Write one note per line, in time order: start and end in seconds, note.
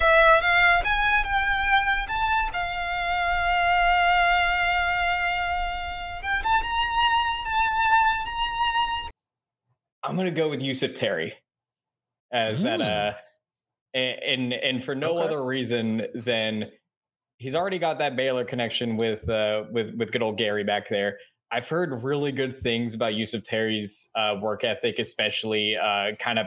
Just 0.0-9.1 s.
0.00 0.41 E5
0.41 0.82 F5
0.84 1.23 G#5
1.23 2.06 G5
2.08 2.49 A5
2.53 6.22 F5
6.22 6.42 G5
6.43 6.62 A5
6.62 7.44 A#5
7.44 8.25 A5
8.25 9.08 A#5